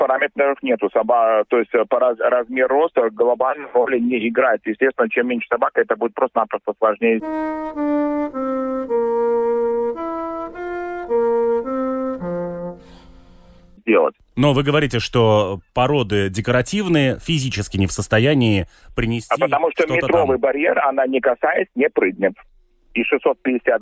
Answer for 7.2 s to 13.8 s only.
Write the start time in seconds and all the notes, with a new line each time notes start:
7.20 D#4
7.74 D4
8.32 C4
8.87 A#3
9.94 E4
10.53 F4
11.07 A#3
11.63 C4
12.19 F3